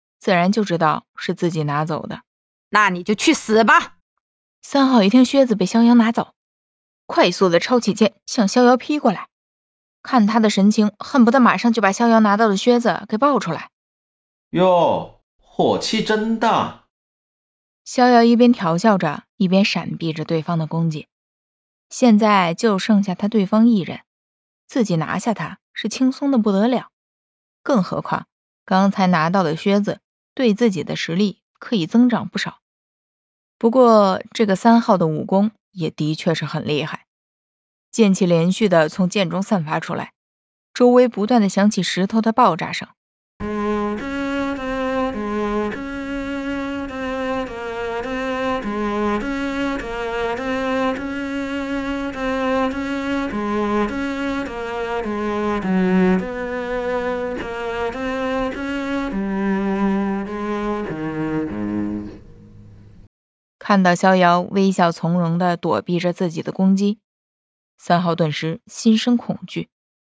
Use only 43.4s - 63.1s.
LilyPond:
\new Staff \with { instrumentName = "cello" } { \time 4/4 \tempo 4 = 103 gis4 cis'4 c'4 gis4 | cis'2 c'4 ais4 | c'4 gis4 cis'4 ais4 | c'4 cis'2 c'4 |
cis'4 gis4 cis'4 ais4 | gis4 fis4 b2 | ais4 c'4 cis'4 g4~ | g4 gis4 dis4 gis,4 | }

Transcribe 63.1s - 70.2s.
看到逍遥微笑从容的躲避着自己的攻击，三号顿时心生恐惧。